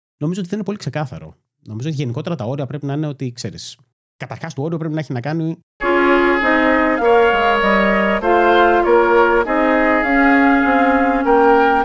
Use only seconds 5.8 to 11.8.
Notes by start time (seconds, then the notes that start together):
5.80 C#4 F4 G#4 C#5
6.40 C4 D#4 D#5
6.96 A#3 F5
7.03 A#4 C#5
7.32 G#3
7.60 G3 D#5
8.20 A3 F4 C5 F5
8.83 A#3 A#4 C#5
9.44 C4 D#4 G#4 D#5
10.02 C#4 F5
10.64 C4
11.24 A#3 A#4 G5